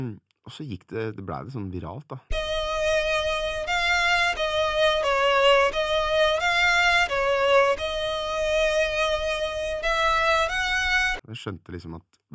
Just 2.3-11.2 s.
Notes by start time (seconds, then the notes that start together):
2.32 D#5
3.66 F5
4.36 D#5
5.03 C#5
5.72 D#5
6.40 F5
7.08 C#5
7.78 D#5
9.82 E5
10.48 F#5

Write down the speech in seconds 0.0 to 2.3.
og så gikk det Det blei det sånn viralt, da.